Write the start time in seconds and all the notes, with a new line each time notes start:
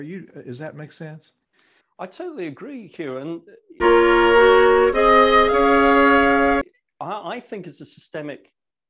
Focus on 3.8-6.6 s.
3.80 A#3 F4 A#4 C#5
4.36 F#4
4.92 C4 G#4 D#5
5.48 C#4 C#5 F5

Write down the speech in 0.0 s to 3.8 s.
Are you? Does that make sense? I totally agree, Hugh, and